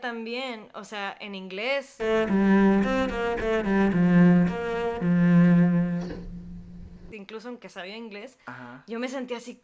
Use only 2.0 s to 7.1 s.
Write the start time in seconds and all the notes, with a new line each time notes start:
2.00 A3
2.29 G3
2.83 C4
3.09 A#3
3.40 A3
3.64 G3
3.92 F3
4.48 A#3
5.00 F3